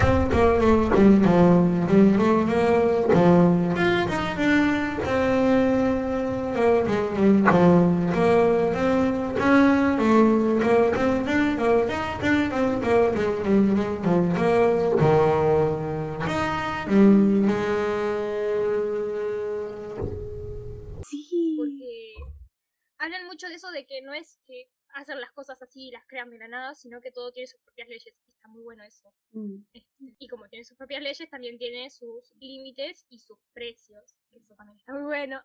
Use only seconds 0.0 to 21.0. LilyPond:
\new Staff \with { instrumentName = "double bass" } { \time 4/4 \tempo 4 = 96 c'8 ais8 a8 g8 f4 g8 a8 | ais4 f4 f'8 dis'8 d'4 | c'2~ c'8 ais8 gis8 g8 | f4 ais4 c'4 cis'4 |
a4 ais8 c'8 d'8 ais8 dis'8 d'8 | c'8 ais8 gis8 g8 gis8 f8 ais4 | dis2 dis'4 g4 | gis1 | }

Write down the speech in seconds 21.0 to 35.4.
Sí. Porque hablan mucho de eso de que no es que hacen las cosas así y las crean de la nada, sino que todo tiene sus propias leyes. Y está muy bueno eso. Mm, Este, y como tiene sus propias leyes, también tiene sus límites y sus precios. Que eso también está muy bueno.